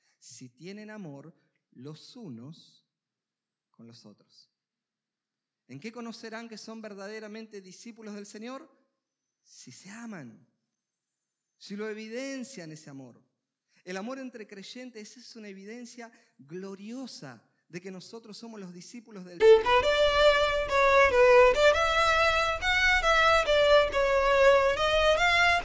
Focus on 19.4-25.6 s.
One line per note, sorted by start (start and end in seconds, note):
19.40 19.62 A4
19.65 19.82 B4
19.82 20.68 D5
20.68 21.11 C#5
21.11 21.54 B4
21.54 21.73 D5
21.73 22.59 E5
22.61 23.02 F#5
23.02 23.45 E5
23.45 23.88 D5
23.92 24.76 C#5
24.76 25.17 D#5
25.17 25.60 F5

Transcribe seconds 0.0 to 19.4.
si tienen amor los unos con los otros. ¿En qué conocerán que son verdaderamente discípulos del Señor? Si se aman, si lo evidencian ese amor. El amor entre creyentes es una evidencia gloriosa de que nosotros somos los discípulos del